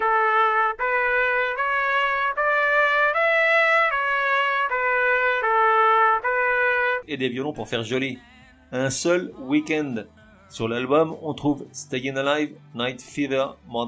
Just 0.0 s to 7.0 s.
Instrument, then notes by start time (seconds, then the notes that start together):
trumpet
0.00 A4
0.79 B4
1.56 C#5
2.36 D5
3.13 E5
3.91 C#5
4.70 B4
5.42 A4
6.23 B4